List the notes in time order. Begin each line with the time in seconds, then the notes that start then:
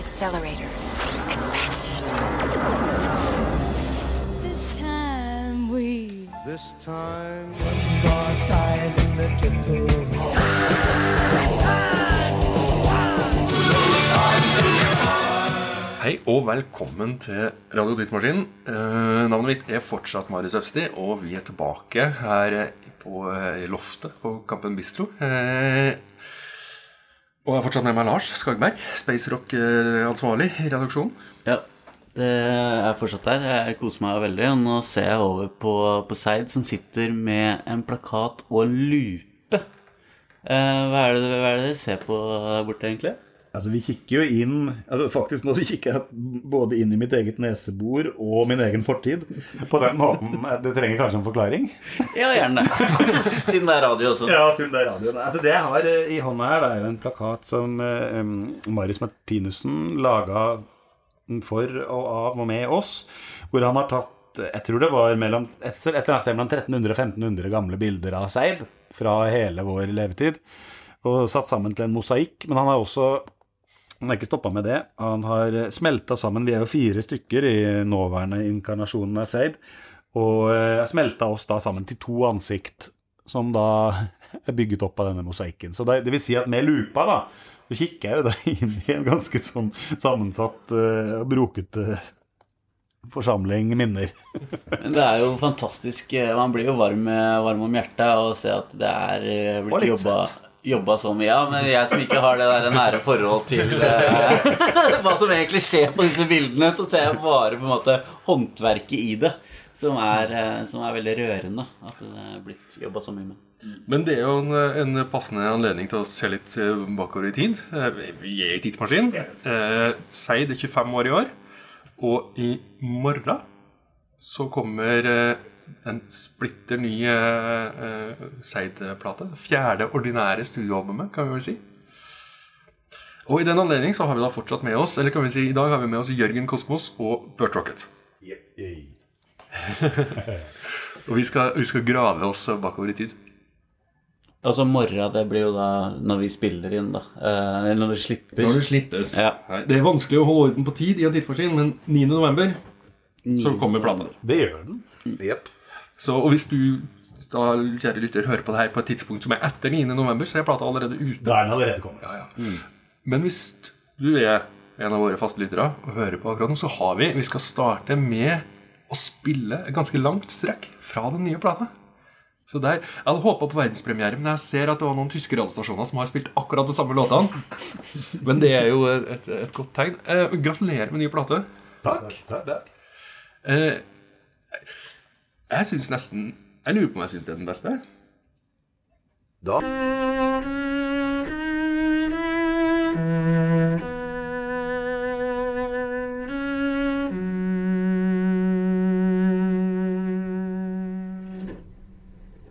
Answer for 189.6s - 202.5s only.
189.60 C4
190.42 C#4
191.27 D#4
192.11 E4
192.94 E3
193.80 B3
196.28 C#4
197.10 F#3